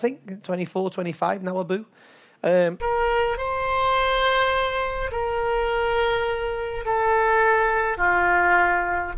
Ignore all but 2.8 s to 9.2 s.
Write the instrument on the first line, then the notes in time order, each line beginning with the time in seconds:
oboe
2.80 A#4
3.37 C5
5.11 A#4
6.84 A4
7.97 F4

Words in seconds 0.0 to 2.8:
think, 24, 25 now, Abu. Um,